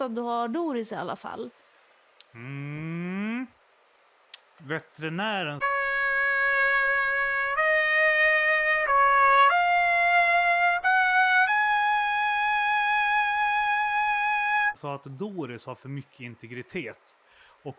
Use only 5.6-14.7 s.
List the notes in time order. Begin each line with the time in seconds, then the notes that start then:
5.60 C#5
7.56 D#5
8.86 C#5
9.49 F5
10.83 F#5
11.47 G#5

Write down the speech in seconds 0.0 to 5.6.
att du har Doris i alla fall. Mm. Veterinären